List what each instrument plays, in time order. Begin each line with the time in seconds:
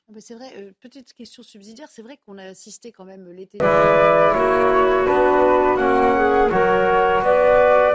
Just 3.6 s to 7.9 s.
3.60 double bass G#3, trombone E4, clarinet B4, flute D5
4.34 double bass A#3, clarinet F#4, flute C#5
5.06 double bass B3, trombone D4, flute B4
5.76 double bass A#3, trombone C#4, flute F#5
6.15 clarinet G#4
6.50 double bass F#3, trombone F#4, clarinet A#4, flute C#5
7.22 double bass B3, clarinet B4, flute D5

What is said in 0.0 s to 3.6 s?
Ah, c'est vrai, euh, petite question subsidiaire, c'est vrai qu'on a assisté quand même l'été